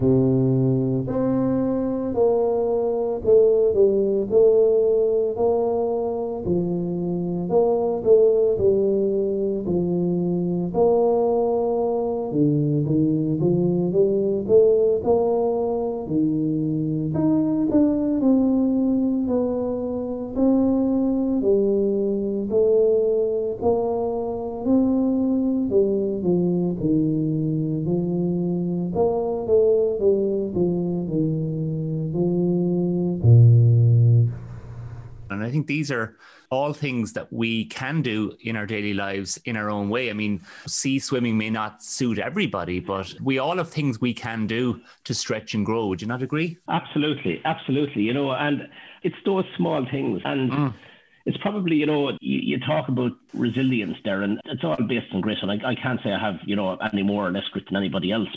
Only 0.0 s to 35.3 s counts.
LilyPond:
\new Staff \with { instrumentName = "tuba" } { \time 4/4 \tempo 4 = 56 c4 c'4 ais4 a8 g8 | a4 ais4 f4 ais8 a8 | g4 f4 ais4. d8 | dis8 f8 g8 a8 ais4 dis4 |
dis'8 d'8 c'4 b4 c'4 | g4 a4 ais4 c'4 | g8 f8 dis4 f4 ais8 a8 | g8 f8 dis4 f4 ais,4 | }